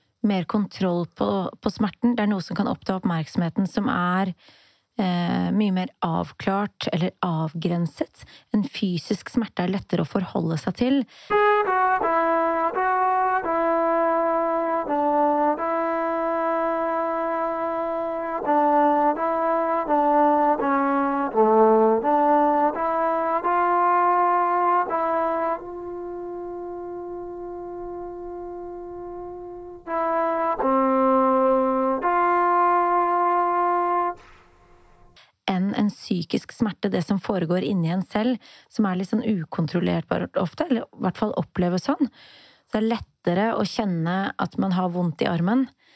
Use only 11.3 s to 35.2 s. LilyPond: \new Staff \with { instrumentName = "trombone" } { \time 4/4 \tempo 4 = 84 gis'8 fis'8 e'4 fis'4 e'4~ | e'4 d'4 e'2~ | e'2 d'4 e'4 | d'4 cis'4 a4 d'4 |
e'4 f'2 e'4 | f'1~ | f'2 e'4 c'4~ | c'4 f'2. | }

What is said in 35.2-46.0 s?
enn en psykisk smerte, det som foregår inni en selv, som er litt sånn ukontrollert ofte, eller i hvert fall oppleves sånn. Så det er lettere å kjenne at man har vondt i armen,